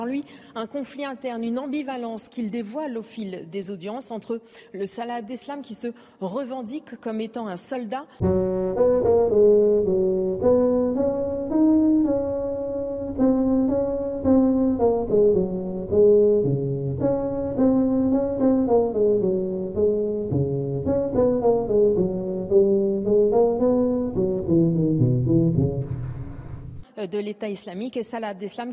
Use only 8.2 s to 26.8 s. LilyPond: \new Staff \with { instrumentName = "tuba" } { \time 4/4 \tempo 4 = 109 fis4 b8 ais8 gis4 fis4 | b4 cis'4 dis'4 cis'4~ | cis'4 c'4 cis'4 c'4 | ais8 gis8 fis4 gis4 cis4 |
cis'4 c'4 cis'8 c'8 ais8 gis8 | fis4 gis4 cis4 cis'8 b8 | ais8 gis8 fis4 g4 gis8 ais8 | b4 fis8 e8 dis8 b,8 e8 cis8 | }